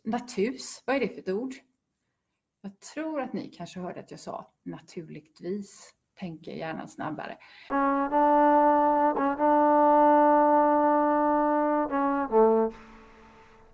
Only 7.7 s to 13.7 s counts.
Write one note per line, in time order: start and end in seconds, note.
7.70 8.10 C#4
8.10 9.15 D4
9.17 9.37 C#4
9.37 11.89 D4
11.89 12.28 C#4
12.28 12.70 A3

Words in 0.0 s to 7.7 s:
Natus, vad är det för ett ord? Jag tror att ni kanske hörde att jag sa naturligtvis tänker hjärnan snabbare.